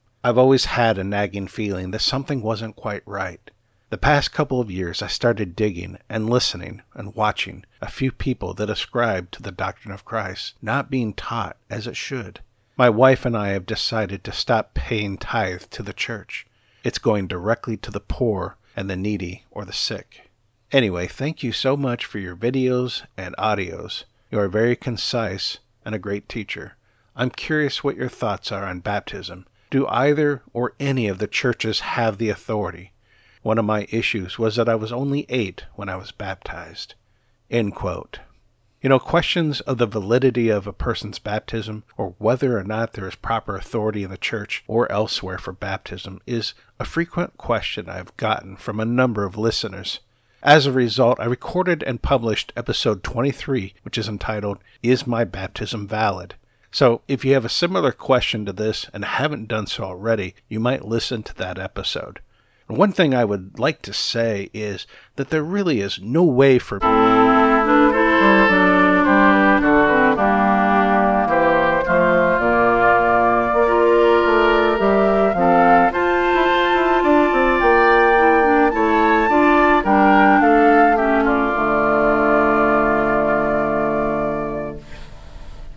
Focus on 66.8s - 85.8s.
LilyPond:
<<
  \new Staff \with { instrumentName = "flute" } { \time 4/4 \tempo 4 = 107 a'4. b'8 c''4 d''4 | c''8 b'8 a'8 b'8 g'2 | c''2 d''2~ | d''2~ d''16 e''4 f''8.~ |
f''16 a''2. g''8.~ | g''4~ g''16 a''2 g''8.~ | g''16 f''4 e''8 d''2~ d''16~ | d''1 | }
  \new Staff \with { instrumentName = "oboe" } { \time 4/4 e'2 a'2 | g'4 fis'4 d'2 | g'4 f'2.~ | f'16 ais'2. a'8.~ |
a'16 c''2 d''4.~ d''16~ | d''4~ d''16 cis''4 d''4 ais'8.~ | ais'16 a'4 g'8 f'2~ f'16~ | f'1 | }
  \new Staff \with { instrumentName = "clarinet" } { \time 4/4 c'4. d'8 e'4 d'4~ | d'4. c'8 ais2~ | ais4 a4 ais2~ | ais16 f'2 g'4 c'8.~ |
c'16 f'2.~ f'8.~ | f'16 e'8 d'8 e'4 f'4 d'8.~ | d'4~ d'16 cis'4 a4.~ a16~ | a1 | }
  \new Staff \with { instrumentName = "bassoon" } { \time 4/4 a,4 a4. g8 fis4 | g4 d4 g2 | e4 f4 ais,2 | ais4~ ais16 a4 g4 f8.~ |
f16 f'8. e'16 f'8 e'8 d'8 c'8 ais8.~ | ais4~ ais16 a4 d'4 g8.~ | g16 a2 d4.~ d16~ | d1 | }
>>